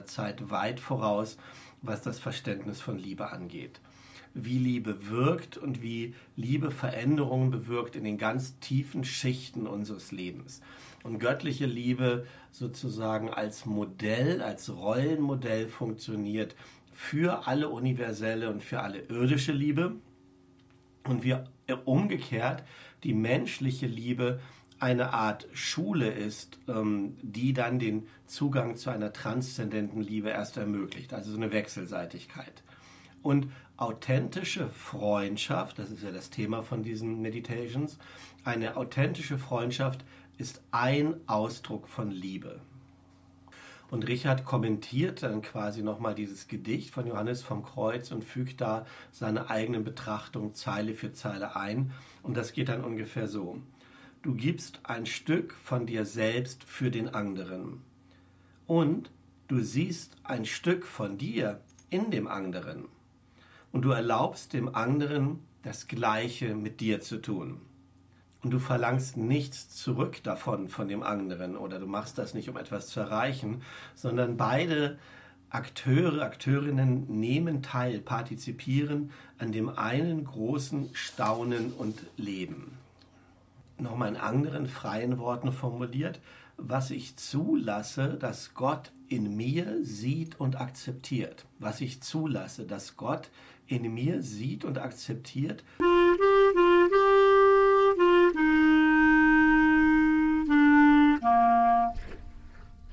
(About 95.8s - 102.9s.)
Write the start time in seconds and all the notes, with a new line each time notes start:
95.80 F4
96.18 G4
96.53 F4
96.89 G4
97.96 F4
98.34 D#4
100.46 D4
101.21 A#3